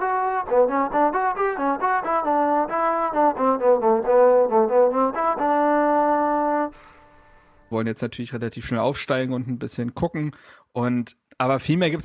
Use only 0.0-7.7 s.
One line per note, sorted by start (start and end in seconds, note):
0.00 0.44 F#4
0.49 0.68 B3
0.68 0.90 C#4
0.92 1.13 D4
1.13 1.35 F#4
1.36 1.57 G4
1.57 1.79 C#4
1.81 2.03 F#4
2.04 2.23 E4
2.23 2.68 D4
2.68 3.13 E4
3.13 3.35 D4
3.37 3.59 C4
3.59 3.80 B3
3.80 4.02 A3
4.06 4.49 B3
4.49 4.68 A3
4.68 4.90 B3
4.91 5.13 C4
5.15 5.37 E4
5.38 6.71 D4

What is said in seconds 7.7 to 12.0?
wollen jetzt natürlich relativ schnell aufsteigen und ein bisschen gucken. Und aber viel mehr gibt's